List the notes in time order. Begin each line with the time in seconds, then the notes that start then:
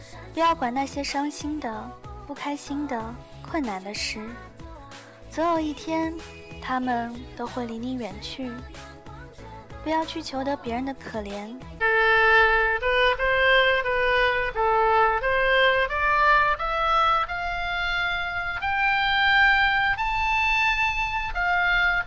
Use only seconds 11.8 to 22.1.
11.80 A4
12.81 B4
13.18 C5
13.83 B4
14.55 A4
15.21 C5
15.88 D5
16.58 E5
17.28 F5
18.61 G5
19.97 A5
21.34 F5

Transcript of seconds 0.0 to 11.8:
不要管那些伤心的、不开心的、困难的事，总有一天，他们都会离你远去。不要去求得别人的可怜，